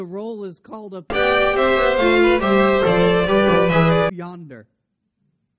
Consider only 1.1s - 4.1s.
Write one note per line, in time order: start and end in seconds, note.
1.10 1.54 B3
1.10 1.96 G4
1.10 1.55 D5
1.10 1.56 G5
1.54 1.76 C4
1.54 2.20 C5
1.54 1.96 E5
1.76 1.97 B3
1.96 2.39 A3
1.96 2.39 F4
1.96 2.39 F5
2.22 2.41 B4
2.39 2.82 G3
2.39 2.82 G4
2.39 3.27 C5
2.39 2.84 E5
2.82 3.25 F3
2.82 3.25 A4
2.82 3.69 D5
3.25 3.47 G3
3.25 3.70 G4
3.25 4.10 B4
3.48 3.69 F3
3.69 4.10 E3
3.69 4.10 G#4
3.69 3.90 E5
3.90 4.10 D5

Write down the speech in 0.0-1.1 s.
roll is called up